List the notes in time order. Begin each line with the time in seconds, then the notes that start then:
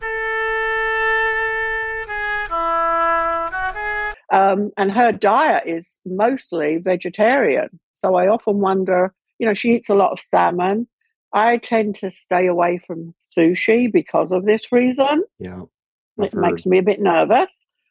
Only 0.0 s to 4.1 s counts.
0.01 A4
2.07 G#4
2.49 E4
3.51 F#4
3.74 G#4